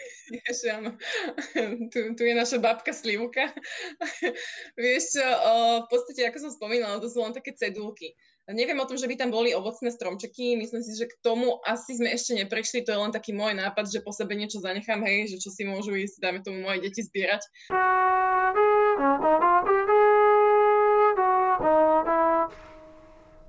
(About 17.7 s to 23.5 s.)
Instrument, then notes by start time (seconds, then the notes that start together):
trombone
17.70 F#4
18.55 G#4
18.97 C#4
19.22 D#4
19.41 F4
19.65 G4
19.87 G#4
21.16 F#4
21.62 D#4
22.05 E4